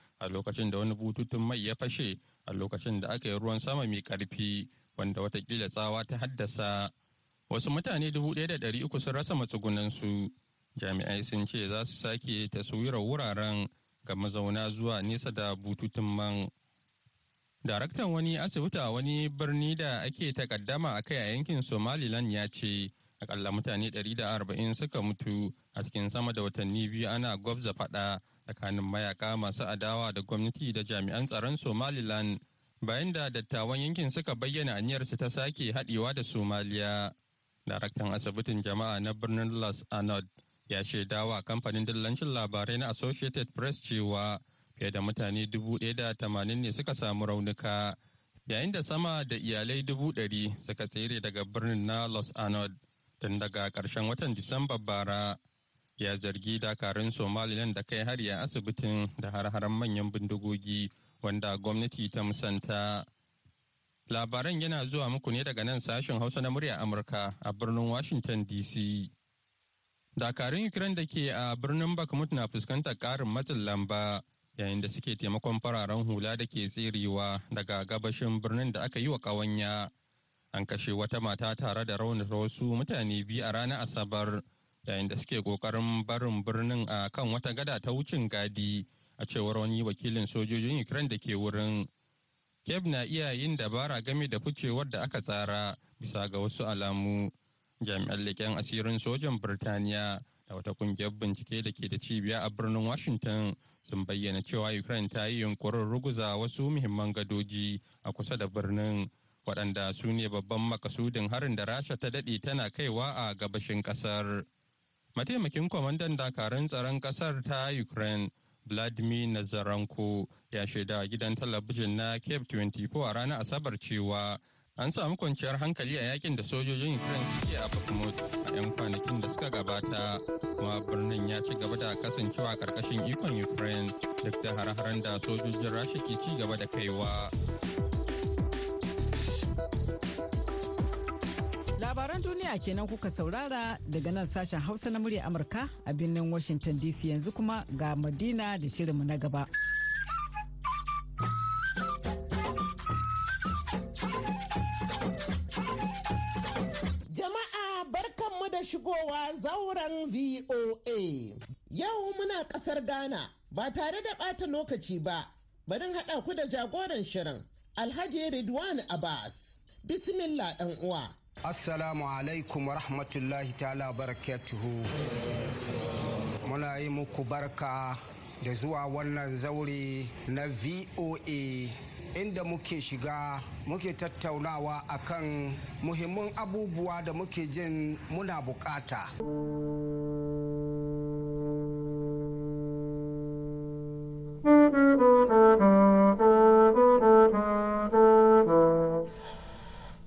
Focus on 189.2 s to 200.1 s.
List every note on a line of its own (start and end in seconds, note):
189.20 194.39 D3
194.44 194.71 D4
194.71 194.97 C#4
194.97 195.26 B3
195.28 195.57 A3
195.58 196.15 G3
196.17 196.73 A3
196.73 196.99 B3
196.99 197.28 A3
197.32 197.90 G#3
197.91 198.45 A3
198.45 199.03 E3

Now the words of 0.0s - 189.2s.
a lokacin da wani bututun mai ya fashe a lokacin da aka yi ruwan sama mai ƙarfi wanda wataƙila tsawa ta haddasa. Wasu mutane dubu ɗaya da ɗari uku sun rasa matsugunansu. Jami'ai sun ce za su sake taswirar wuraren ga mazauna zuwa nesa da bututun man. Daraktan wani asibiti wani birni da ake takaddama a kai a yankin Somaliland ya ce akalla mutane 140 suka mutu a cikin sama da watanni biyu ana gwabza fada tsakanin mayaka masu adawa da gwamnati da jami'an tsaron Somaliland bayan da dattawan yankin suka bayyana aniyarsu ta sake haɗewa da Somaliya. Daraktan asibitin jama'a na birnin Las Anod ya shaidawa kamfanin dillancin labarai na Associated Press cewa fiye da mutane dubu ɗaya da tamanin ne suka samu raunuka yayin da sama da iyalai dubu ɗari suka tsere daga birnin na los anod tun daga ƙarshen watan disamba bara. Ya zargi dakarun somaliland da kai hari a asibitin da har-haren manyan bindigogi wanda gwamnati ta musanta. Labaran yana zuwa muku ne daga nan sashen hausa na murya amurka a birnin washington dc dakarun ukraine da ke a birnin bakhmut na fuskantar ƙarin matsin lamba yayin da suke taimakon fararen hula da ke tserewa daga gabashin birnin da aka yi wa ƙawanya. An kashe wata mata tare da raunata wasu mutane biyu a ranar asabar yayin da suke ƙoƙarin barin birnin a kan wata gada ta wucin gadi a cewar wani wakilin sojojin ukraine da ke wurin. Kiev na iya yin dabara game da ficewar da aka tsara bisa ga wasu alamu. Jami'an leƙen asirin sojan birtaniya da wata ƙungiyar bincike da ke da cibiya a birnin washington sun bayyana cewa ukraine ta yi yunkurin ruguza wasu muhimman gadoji a kusa da birnin waɗanda su ne babban makasudin harin da rasha ta daɗe tana kaiwa a gabashin ƙasar. Mataimakin kwamandan dakarun tsaron ƙasar ta ukraine vladimir nazarenko ya shaida gidan talabijin na cape 24 a ranar asabar cewa an samu kwanciyar hankali a yaƙin da sojojin ukraine suke a bakhmut a 'yan kwanakin da suka gabata kuma birnin ya ci gaba da kasancewa ƙarƙashin ikon ukraine duk da har-haren da sojojin rasha ke ci gaba da kaiwa Labaran duniya kenan kuka saurara daga nan sashen Hausa na murya Amurka a birnin Washington DC yanzu kuma ga Madina da shirinmu na gaba. Zauren VOA. Yau muna ƙasar Ghana ba tare da ɓata lokaci ba, barin haɗa ku da jagoran shirin Alhaji Ridwan Abbas. Bismillah ɗan uwa. Assalamu alaikum wa rahmatullahi ta'ala barakatuhu. Muna yi muku barka da zuwa wannan zaure na VOA inda muke shiga muke tattaunawa akan muhimman abubuwa da muke jin muna buƙata.